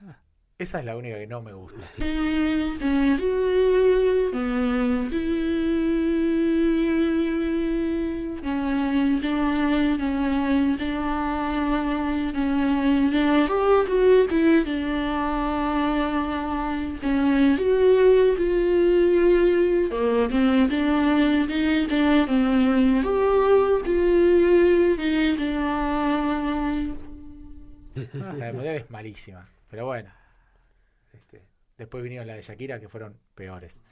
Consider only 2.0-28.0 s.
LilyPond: \new Staff \with { instrumentName = "viola" } { \time 4/4 \tempo 4 = 77 dis'4 cis'8 fis'4. b4 | e'1~ | e'16 cis'4 d'4 cis'4 d'8.~ | d'4~ d'16 cis'4 d'8 g'8 fis'8 e'16~ |
e'16 d'2. cis'8. | fis'4 f'2 ais8 c'8 | d'4 dis'8 d'8 c'4 g'4 | f'4. dis'8 d'2 | }